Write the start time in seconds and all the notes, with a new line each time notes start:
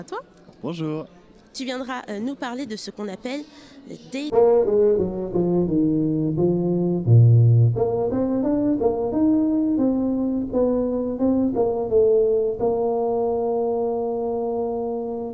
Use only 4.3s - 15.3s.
4.32 A#3
4.65 G#3
4.97 F#3
5.33 F3
5.67 D#3
6.37 F3
7.05 A#2
7.75 A#3
8.11 C4
8.43 D4
8.80 A#3
9.12 D#4
9.77 C4
10.52 B3
11.18 C4
11.55 A#3
11.89 A3
12.59 A#3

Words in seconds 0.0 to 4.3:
toi. Bonjour. Tu viendras euh, nous parler de ce qu'on appelle le Day